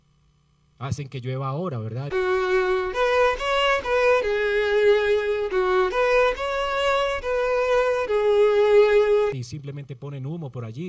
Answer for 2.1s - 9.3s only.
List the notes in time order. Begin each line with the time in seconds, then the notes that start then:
2.11 F#4
2.93 B4
3.38 C#5
3.84 B4
4.22 G#4
5.51 F#4
5.91 B4
6.36 C#5
7.22 B4
8.07 G#4